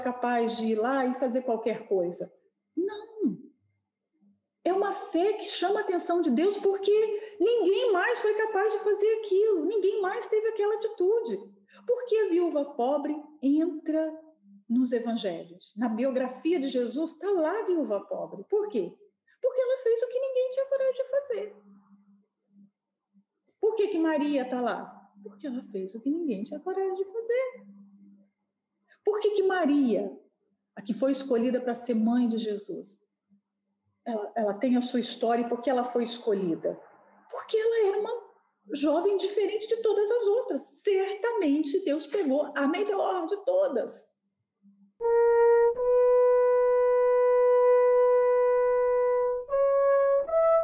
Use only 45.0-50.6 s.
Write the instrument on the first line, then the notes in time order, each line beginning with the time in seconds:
horn
45.00 A#4
45.75 B4
49.48 C#5
50.27 E5